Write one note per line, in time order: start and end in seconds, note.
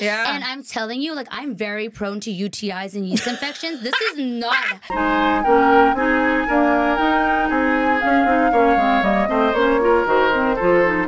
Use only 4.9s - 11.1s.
4.90 5.45 G#3
4.90 5.44 D#4
4.90 5.41 C5
4.90 5.44 G#5
5.44 5.93 A#3
5.44 5.96 C#4
5.44 5.95 A#4
5.44 5.94 G5
5.93 6.44 C4
5.93 6.47 D#4
5.93 6.47 G#4
5.93 6.96 G#5
6.47 6.97 A#3
6.47 6.99 D4
6.47 7.48 A#4
6.96 7.99 D#4
6.96 7.50 D#4
6.96 7.48 G5
7.48 8.01 C4
7.48 8.51 G#4
7.48 8.01 G#5
8.01 8.26 C#4
8.01 8.25 C#4
8.01 9.03 F5
8.25 8.50 C4
8.25 8.52 D#4
8.51 8.76 A#3
8.51 8.77 C#4
8.51 9.28 C#5
8.76 9.01 G#3
8.76 9.02 C4
9.01 9.27 G3
9.01 9.27 A#3
9.01 9.54 D#5
9.27 9.53 A3
9.27 9.53 C4
9.27 9.80 C5
9.53 10.04 A#3
9.53 9.80 C#4
9.53 10.05 C#5
9.80 10.05 F4
9.80 10.55 A#4
10.05 10.57 D#3
10.05 10.31 F#4
10.05 11.07 C5
10.32 10.57 C4
10.55 11.07 F3
10.55 10.83 F4
10.55 11.06 A4
10.83 11.07 D#4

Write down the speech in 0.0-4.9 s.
Yeah. And I'm telling you, like I'm very prone to UTIs and yeast infections. This is not